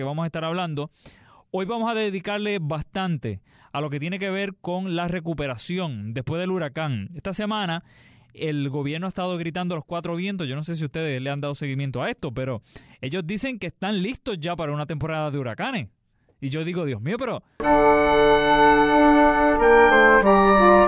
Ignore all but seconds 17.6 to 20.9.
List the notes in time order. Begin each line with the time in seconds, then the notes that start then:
17.60 D3 D4 A4 F#5
18.92 D4
19.58 A#3 A#4 G5
19.88 A3 C5
20.20 G3 G4 D5 A#5
20.56 F4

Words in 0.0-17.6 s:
que vamos a estar hablando. Hoy vamos a dedicarle bastante a lo que tiene que ver con la recuperación después del huracán. Esta semana el gobierno ha estado gritando los cuatro vientos. Yo no sé si ustedes le han dado seguimiento a esto, pero ellos dicen que están listos ya para una temporada de huracanes. Y yo digo, Dios mío, pero